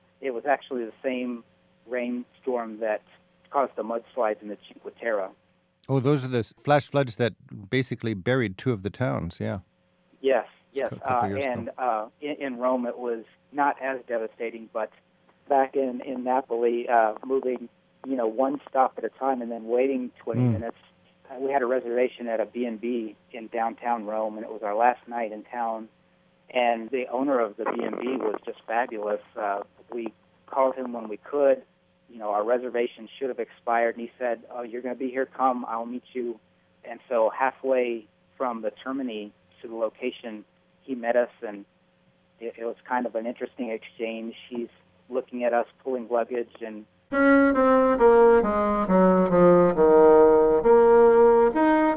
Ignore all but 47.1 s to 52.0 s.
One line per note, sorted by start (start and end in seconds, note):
47.12 47.54 C#4
47.54 47.98 C4
47.98 48.42 A#3
48.42 48.86 G#3
48.87 49.29 F#3
49.29 49.73 F3
49.75 50.62 D#3
50.62 51.50 A#3
51.54 51.96 D#4